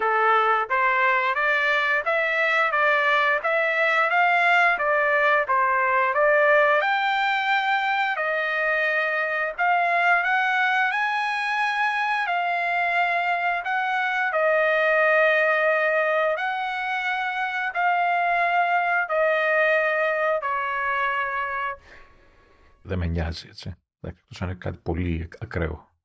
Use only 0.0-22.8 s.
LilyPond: \new Staff \with { instrumentName = "trumpet" } { \time 4/4 \tempo 4 = 88 a'4 c''4 d''4 e''4 | d''4 e''4 f''4 d''4 | c''4 d''4 g''2 | dis''2 f''4 fis''4 |
gis''2 f''2 | fis''4 dis''2. | fis''2 f''2 | dis''2 cis''2 | }